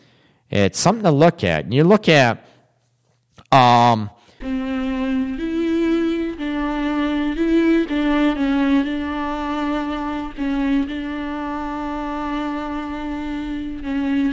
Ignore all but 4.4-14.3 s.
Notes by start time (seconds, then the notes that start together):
4.41 C4
5.38 E4
6.37 D4
7.36 E4
7.89 D4
8.36 C#4
8.84 D4
10.37 C#4
10.87 D4
13.83 C#4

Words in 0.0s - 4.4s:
It's something to look at. And you look at, um,